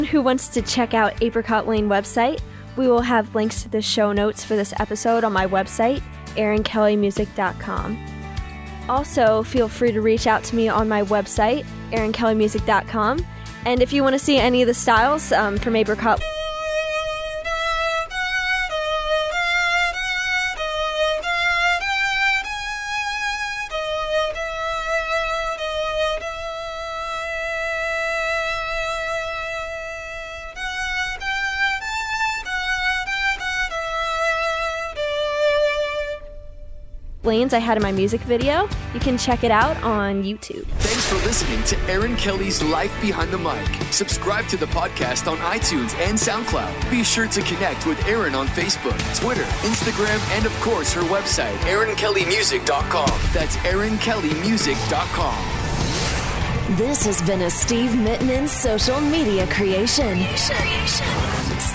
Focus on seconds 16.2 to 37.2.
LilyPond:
\new Staff \with { instrumentName = "violin" } { \time 4/4 \tempo 4 = 96 dis''2 e''4 fis''4 | dis''4 f''4 fis''4 dis''4 | f''4 g''4 gis''2 | dis''4 e''2 dis''4 |
e''1~ | e''2. fis''4 | g''4 a''4 fis''4 g''8 fis''8 | e''2 d''2 | }